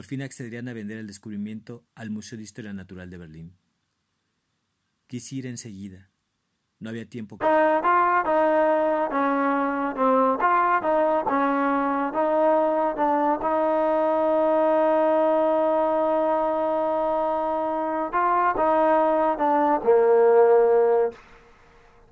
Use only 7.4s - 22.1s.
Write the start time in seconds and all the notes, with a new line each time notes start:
7.42 D#4
7.83 F4
8.25 D#4
9.10 C#4
9.96 C4
10.40 F4
10.82 D#4
11.28 C#4
12.13 D#4
12.96 D4
13.42 D#4
18.12 F4
18.57 D#4
19.38 D4
19.83 A#3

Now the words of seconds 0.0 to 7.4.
fin accederían a vender el descubrimiento al Museo de Historia Natural de Berlín. Quise ir enseguida, no había tiempo